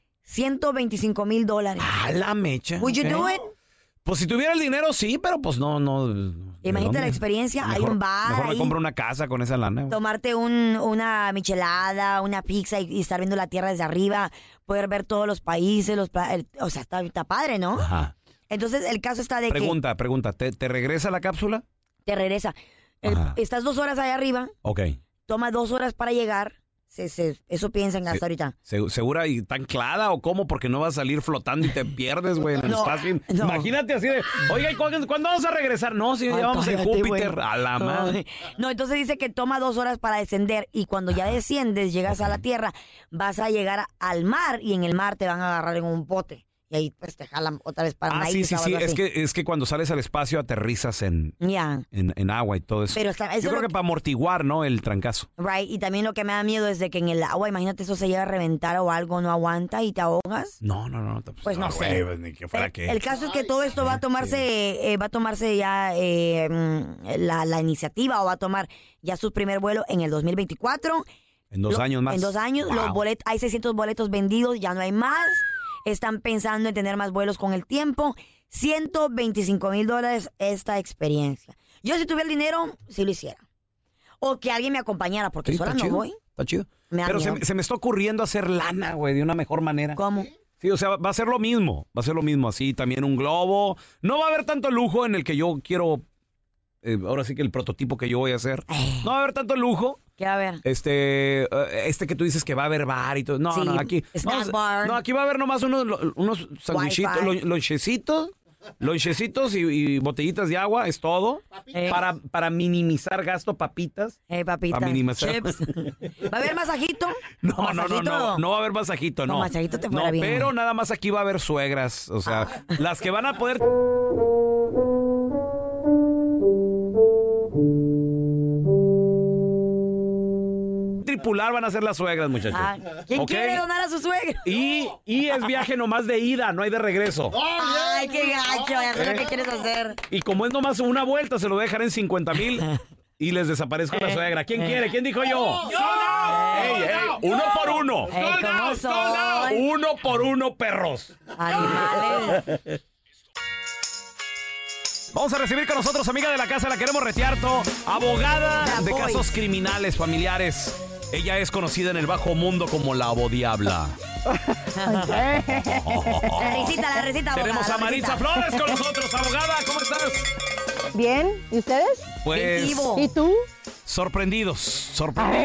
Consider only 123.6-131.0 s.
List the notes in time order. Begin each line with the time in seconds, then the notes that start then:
123.60 B3
124.16 A#3
124.74 B3
125.30 C#4
125.83 D4
126.40 G3
126.94 A3
127.54 D3
128.64 G3